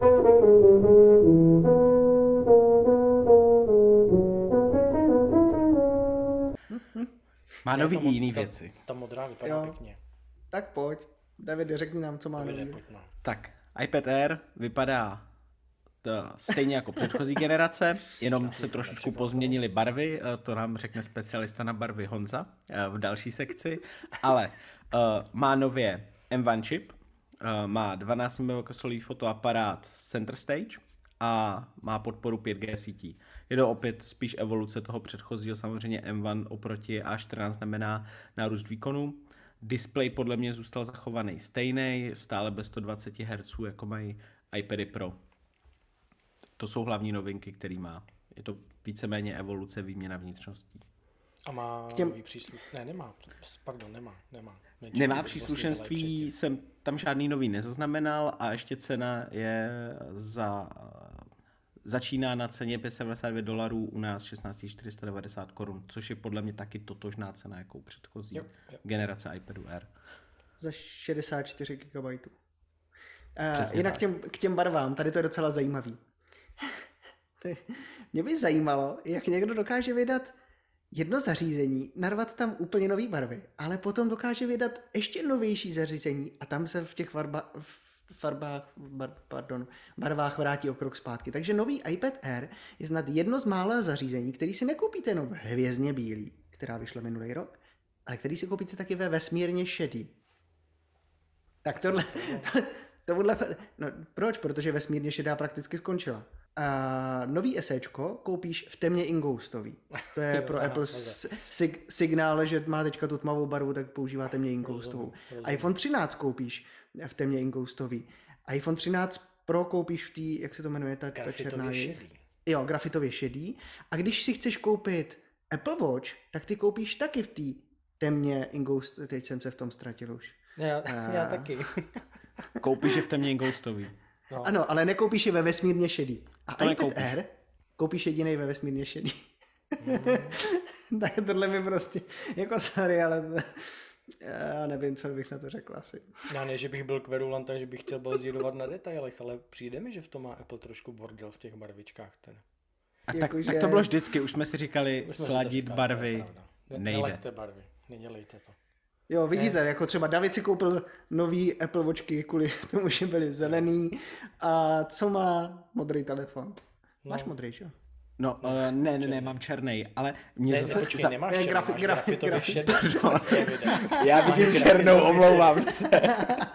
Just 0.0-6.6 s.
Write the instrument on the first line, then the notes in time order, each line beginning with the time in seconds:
tuba
0.01 B3
0.23 A#3
0.40 G#3
0.60 G3
0.82 G#3
1.22 E3
1.64 B3
2.46 A#3
2.84 B3
3.26 A#3
3.66 G#3
4.10 F#3
4.50 B3
4.72 C#4
4.93 D#4
5.08 B3
5.31 E4
5.52 D#4
5.72 C#4